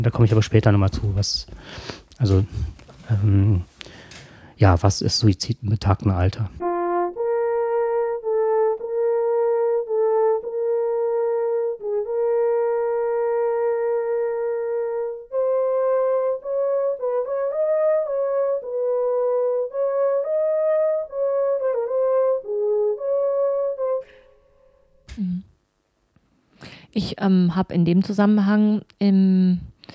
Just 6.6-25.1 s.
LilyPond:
\new Staff \with { instrumentName = "horn" } { \time 4/4 \tempo 4 = 110 f'4 ais'2 a'4 | ais'2 a'4 ais'4~ | ais'4. gis'8 ais'2~ | ais'1 |
c''2 cis''4 b'8 cis''8 | dis''4 cis''4 b'2 | cis''4 dis''4. cis''4 c''16 ais'16 | c''4 gis'4 cis''4. c''8 | }